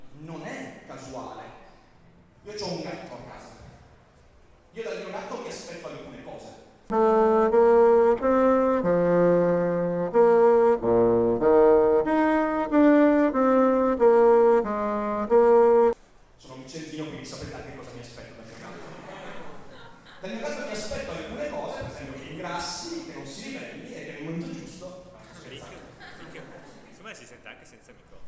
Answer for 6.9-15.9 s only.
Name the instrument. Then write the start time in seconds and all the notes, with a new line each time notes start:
bassoon
6.90 A3
7.50 A#3
8.21 C4
8.82 F3
10.12 A#3
10.81 A#2
11.39 D#3
12.04 D#4
12.70 D4
13.33 C4
13.99 A#3
14.63 G#3
15.28 A#3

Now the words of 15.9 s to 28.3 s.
sono vicentino quindi sapete anche cosa mi aspetto dal mio gatto. Dal mio caso mi aspetto alcune cose, per esempio che ingrassi, che non si ribelli e che nel momento giusto. Secondo me si sente anche senza microfono.